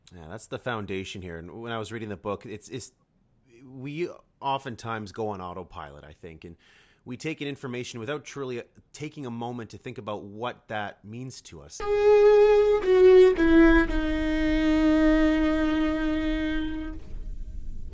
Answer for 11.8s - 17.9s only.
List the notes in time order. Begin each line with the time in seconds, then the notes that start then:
11.80 G#4
12.83 F#4
13.37 E4
13.88 D#4